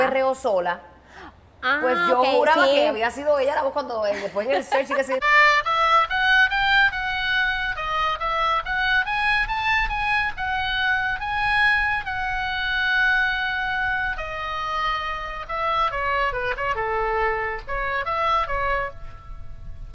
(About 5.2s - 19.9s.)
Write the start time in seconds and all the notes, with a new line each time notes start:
5.20 D5
5.64 E5
6.09 F#5
6.50 G5
6.91 F#5
7.76 D#5
8.19 E5
8.65 F#5
9.05 G#5
9.47 A5
9.89 G#5
10.36 F#5
11.20 G#5
12.05 F#5
14.17 D#5
15.48 E5
15.91 C#5
16.33 B4
16.56 C#5
16.75 A4
17.67 C#5
18.05 E5
18.47 C#5